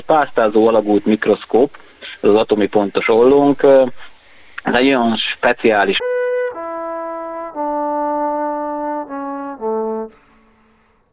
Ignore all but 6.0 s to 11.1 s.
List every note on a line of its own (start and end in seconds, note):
6.00 6.51 B4
6.53 7.53 E4
7.53 9.07 D4
9.07 9.58 C#4
9.58 10.09 A3